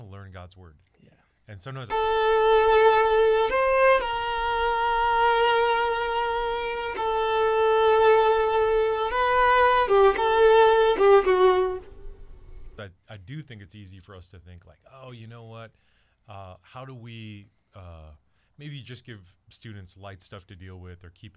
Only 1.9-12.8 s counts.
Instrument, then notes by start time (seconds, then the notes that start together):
violin
1.90 A4
3.49 C5
4.00 A#4
6.96 A4
9.11 B4
9.88 G4
10.16 A4
10.97 G4
11.24 F#4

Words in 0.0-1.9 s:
to learn God's word, Yeah. and sometimes